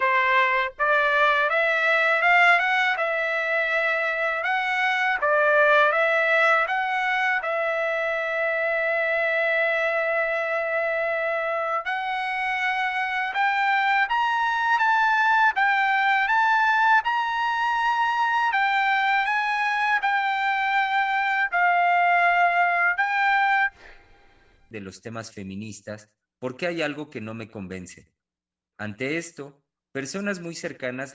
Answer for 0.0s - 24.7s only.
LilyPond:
\new Staff \with { instrumentName = "trumpet" } { \time 4/4 \tempo 4 = 81 c''4 d''4 e''4 f''8 fis''8 | e''2 fis''4 d''4 | e''4 fis''4 e''2~ | e''1 |
fis''2 g''4 ais''4 | a''4 g''4 a''4 ais''4~ | ais''4 g''4 gis''4 g''4~ | g''4 f''2 g''4 | }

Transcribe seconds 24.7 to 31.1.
de los temas feministas porque hay algo que no me convence. Ante esto, personas muy cercanas